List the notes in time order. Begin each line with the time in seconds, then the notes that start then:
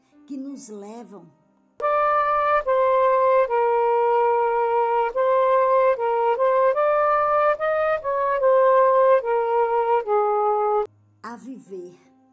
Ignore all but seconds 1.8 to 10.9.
1.80 D5
2.65 C5
3.47 A#4
5.14 C5
5.96 A#4
6.36 C5
6.74 D5
7.58 D#5
8.01 C#5
8.39 C5
9.21 A#4
10.03 G#4